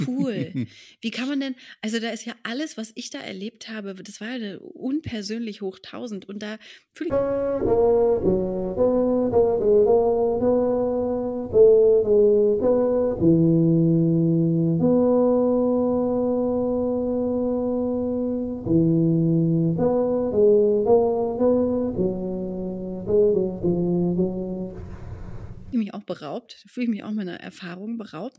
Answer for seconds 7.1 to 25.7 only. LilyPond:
\new Staff \with { instrumentName = "tuba" } { \time 4/4 \tempo 4 = 109 cis'4 ais4 fis4 b4 | ais8 gis8 ais4 b2 | a4 gis4 b4 e4~ | e2 b2~ |
b1~ | b4 e2 b4 | gis4 ais4 b4 fis4~ | fis4 gis8 fis8 f4 fis4 | }